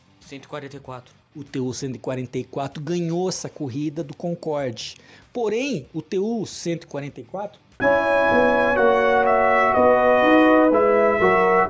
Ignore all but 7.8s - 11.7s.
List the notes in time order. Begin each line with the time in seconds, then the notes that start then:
7.80 C#4 E4 C#5 G#5
8.31 B3
8.75 A#3 F#4 F#5
9.25 E5
9.73 B3 B4 D#5
10.22 D#4
10.70 G#3 E4 E5
11.19 F#3 F#4 A#4